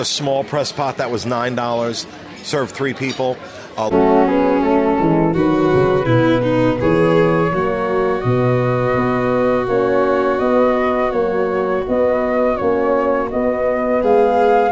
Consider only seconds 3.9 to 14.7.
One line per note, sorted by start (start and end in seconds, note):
3.90 4.97 F#3
3.90 4.26 A3
3.90 5.33 C#4
3.90 4.27 F#4
4.26 4.60 B3
4.26 4.62 G#4
4.60 4.97 A3
4.60 5.34 A4
4.97 5.34 E3
4.97 5.33 G#3
5.33 5.71 D#3
5.33 6.04 F#3
5.33 6.05 F#4
5.33 6.81 B4
5.73 6.06 C#3
6.04 6.78 B2
6.04 7.49 B3
6.04 6.41 E4
6.42 6.78 D#4
6.80 7.51 E3
6.80 7.52 G#4
6.80 8.21 C#5
7.51 8.23 F#3
7.51 8.23 A#3
7.51 14.01 F#4
8.21 8.95 B2
8.21 9.68 B3
8.21 9.65 D#5
8.95 9.67 B3
9.67 10.39 A#3
9.67 10.40 C#4
9.67 10.38 C#5
10.38 11.12 B3
10.38 11.11 D#5
11.11 11.86 F#3
11.11 11.84 A#3
11.11 11.84 C#5
11.87 12.56 B3
11.87 12.60 B3
11.87 12.56 D#5
12.56 13.32 A#3
12.56 13.28 C#4
12.56 13.29 C#5
13.30 14.71 B3
13.30 14.03 B3
13.30 14.02 D#5
14.01 14.71 G#3
14.01 14.71 G#4
14.01 14.71 F5